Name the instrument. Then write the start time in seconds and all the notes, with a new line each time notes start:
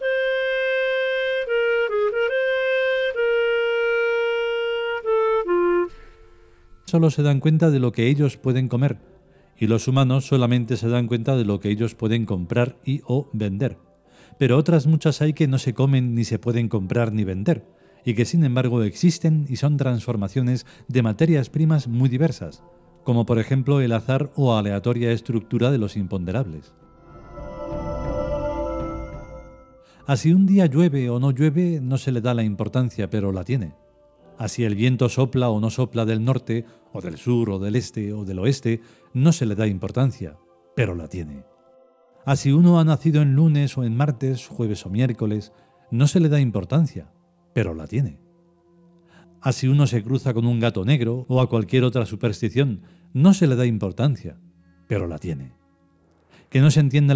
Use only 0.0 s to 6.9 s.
clarinet
0.00 C5
1.47 A#4
1.89 G#4
2.12 A#4
2.28 C5
3.14 A#4
5.03 A4
5.44 F4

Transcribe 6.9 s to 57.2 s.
solo se dan cuenta de lo que ellos pueden comer, y los humanos solamente se dan cuenta de lo que ellos pueden comprar y o vender. Pero otras muchas hay que no se comen ni se pueden comprar ni vender, y que sin embargo existen y son transformaciones de materias primas muy diversas, como por ejemplo el azar o aleatoria estructura de los imponderables. Así un día llueve o no llueve no se le da la importancia, pero la tiene. Así el viento sopla o no sopla del norte, o del sur, o del este, o del oeste, no se le da importancia, pero la tiene. Así uno ha nacido en lunes o en martes, jueves o miércoles, no se le da importancia, pero la tiene. Así uno se cruza con un gato negro o a cualquier otra superstición, no se le da importancia, pero la tiene. Que no se entienda